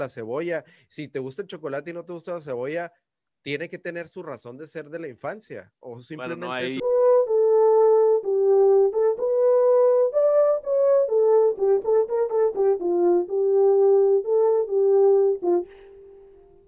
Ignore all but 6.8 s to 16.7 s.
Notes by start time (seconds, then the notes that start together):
6.80 B4
7.26 A4
8.23 G4
8.92 A4
9.18 B4
10.12 D5
10.63 C#5
11.08 A4
11.57 G4
11.84 A4
12.08 A#4
12.29 A4
12.55 G4
12.79 F4
13.28 G4
14.24 A4
14.67 G4
15.42 F4